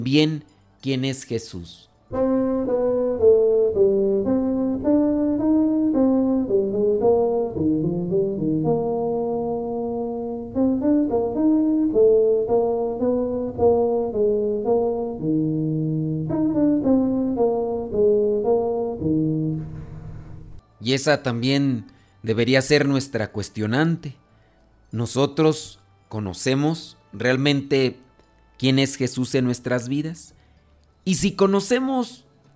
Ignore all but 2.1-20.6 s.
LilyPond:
\new Staff \with { instrumentName = "tuba" } { \time 4/4 \tempo 4 = 110 c'4 b4 a4 g4 | c'4 d'4 dis'4 c'4 | g8 gis8 ais4 dis8 f8 g8 dis8 | ais2.~ ais8 c'8 |
d'8 ais8 dis'4 a4 ais4 | b4 ais4 gis4 ais4 | dis2 dis'8 d'8 c'4 | ais4 gis4 ais4 dis4 | }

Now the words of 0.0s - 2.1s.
bien quién es Jesús.